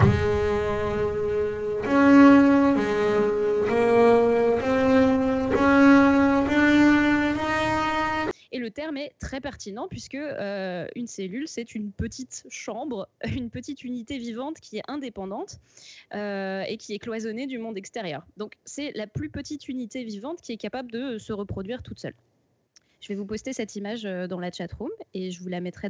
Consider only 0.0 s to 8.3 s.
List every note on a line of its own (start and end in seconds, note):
0.00 1.84 G#3
1.85 2.76 C#4
2.76 3.68 G#3
3.68 4.60 A#3
4.60 5.52 C4
5.54 6.46 C#4
6.47 7.36 D4
7.36 8.28 D#4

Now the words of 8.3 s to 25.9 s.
Et le terme est très pertinent puisque euh, une cellule, c'est une petite chambre, une petite unité vivante qui est indépendante et qui est cloisonnée du monde extérieur. Donc c'est la plus petite unité vivante qui est capable de se reproduire toute seule. Je vais vous poster cette image dans la chat room et je vous la mettrai